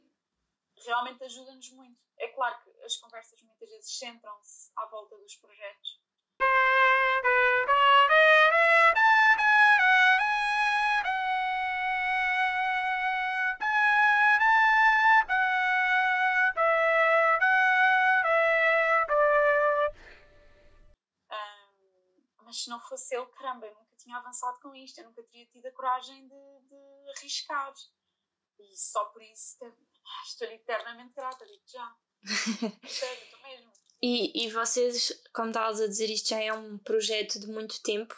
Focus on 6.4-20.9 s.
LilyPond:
\new Staff \with { instrumentName = "trumpet" } { \time 4/4 \tempo 4 = 142 c''2 b'4 cis''4 | dis''4 e''4 a''4 gis''4 | fis''4 gis''2 fis''4~ | fis''1~ |
fis''4 gis''2 a''4~ | a''4 fis''2. | e''2 fis''2 | e''2 d''2 | }